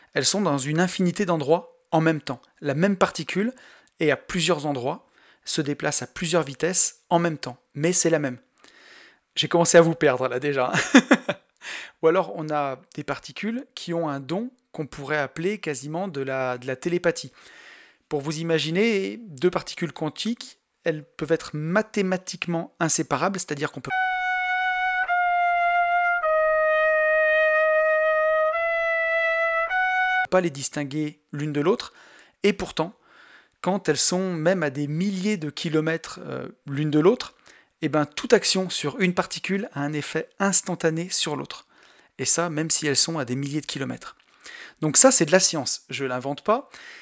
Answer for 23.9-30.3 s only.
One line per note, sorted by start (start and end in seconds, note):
23.90 25.05 F#5
25.07 26.22 F5
26.22 28.52 D#5
28.52 29.67 E5
29.68 30.25 F#5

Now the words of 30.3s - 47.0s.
pas les distinguer l'une de l'autre, et pourtant, quand elles sont même à des milliers de kilomètres euh, l'une de l'autre, eh ben, toute action sur une particule a un effet instantané sur l'autre. Et ça, même si elles sont à des milliers de kilomètres. Donc ça, c'est de la science, je l'invente pas.